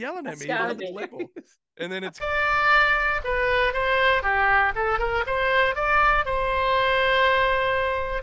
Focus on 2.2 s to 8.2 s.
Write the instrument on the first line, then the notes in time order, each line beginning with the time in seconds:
oboe
2.20 D5
3.24 B4
3.73 C5
4.22 G4
4.75 A4
4.99 A#4
5.26 C5
5.75 D5
6.25 C5